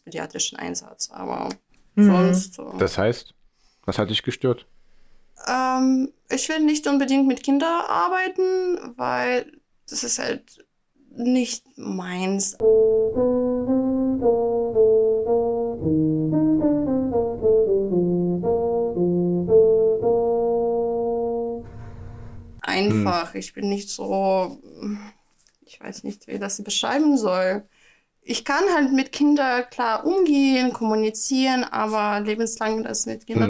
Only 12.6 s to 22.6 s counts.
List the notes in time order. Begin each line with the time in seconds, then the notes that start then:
12.60 A3
13.15 B3
13.66 C4
14.21 A#3
14.73 A3
15.25 A#3
15.81 D#3
16.31 D#4
16.60 D4
16.86 C4
17.11 A#3
17.42 A3
17.66 G3
17.90 F3
18.43 A#3
18.94 F3
19.48 A3
20.01 A#3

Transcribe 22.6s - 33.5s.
einfach. Hm. Ich bin nicht so, ich weiß nicht, wie das beschreiben soll. Ich kann halt mit Kindern klar umgehen, kommunizieren, aber lebenslang das mit Kindern